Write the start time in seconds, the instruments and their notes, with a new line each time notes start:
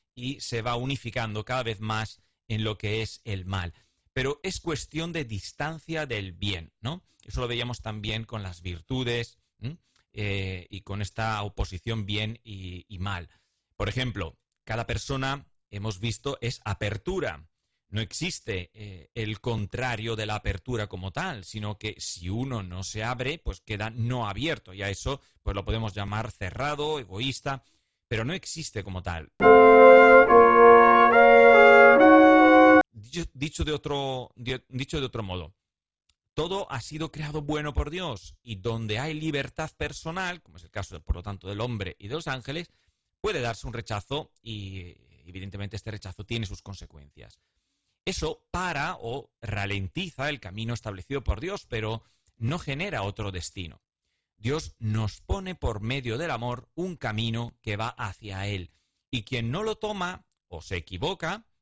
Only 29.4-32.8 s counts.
29.40 tuba A3, trombone C4, horn C5, trumpet F5
30.27 tuba A#3, trombone F4, horn A#4, trumpet C#5
31.10 trombone A#4, horn C#5, trumpet F5
31.53 trombone G#4
31.95 tuba D#4, trombone F#4, trumpet F#5
32.40 horn C5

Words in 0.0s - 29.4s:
y se va unificando cada vez más en lo que es el mal. Pero es cuestión de distancia del bien, ¿no? Eso lo veíamos también con las virtudes eh, y con esta oposición bien y, mal. Por ejemplo, cada persona, hemos visto, es apertura. No existe eh, el contrario de la apertura como tal, sino que si uno no se abre, pues queda no abierto. Y a eso, pues lo podemos llamar cerrado, egoísta, pero no existe como tal.